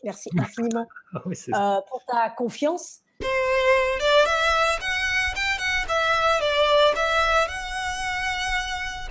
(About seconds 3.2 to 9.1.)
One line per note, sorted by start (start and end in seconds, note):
3.22 3.99 C5
3.99 4.25 D5
4.25 4.79 E5
4.80 5.34 F#5
5.35 5.58 G5
5.58 5.85 F#5
5.88 6.40 E5
6.40 6.94 D5
6.95 7.48 E5
7.48 9.08 F#5